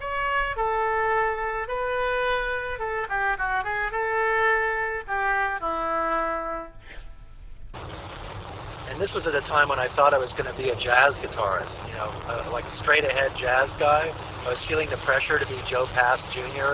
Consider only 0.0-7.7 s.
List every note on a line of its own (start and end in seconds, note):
0.00 0.56 C#5
0.56 1.67 A4
1.67 2.79 B4
2.79 3.07 A4
3.09 3.37 G4
3.37 3.64 F#4
3.64 3.91 G#4
3.91 5.03 A4
5.07 5.60 G4
5.60 6.72 E4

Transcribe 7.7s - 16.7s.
and this was at a time when I thought I was going to be a jazz guitarist, you know, uh, like a straight ahead jazz guy. I was feeling the pressure to be Joe Pass Jr.